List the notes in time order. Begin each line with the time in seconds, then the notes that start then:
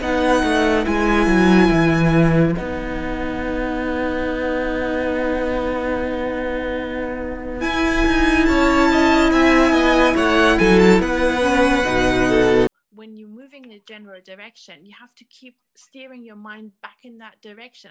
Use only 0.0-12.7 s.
0.00 B3 D#4 B4 F#5
0.43 A3
0.85 G#3 E4 G#5
1.27 F#3
1.70 E3
2.53 B3 D#4 F#5
7.59 E4 G#5
8.06 D#4
8.45 C#4 C#5 A5
8.92 D#5
9.31 C4 E5 G#5
9.71 B3 D#5
10.15 A3 C#5 F#5
10.58 F#3 A4 G#5
10.79 A5
10.99 B3 B4 F#5
11.40 C#4
11.85 B2 D#4
12.28 A4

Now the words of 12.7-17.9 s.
when you're moving in a general direction, you have to keep steering your mind back in that direction.